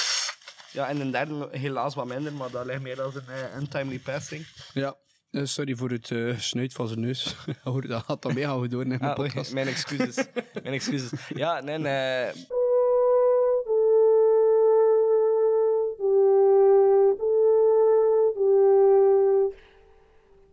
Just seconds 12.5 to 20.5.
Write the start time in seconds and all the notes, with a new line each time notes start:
12.50 B4
13.66 A4
15.99 G4
17.18 A4
18.36 G4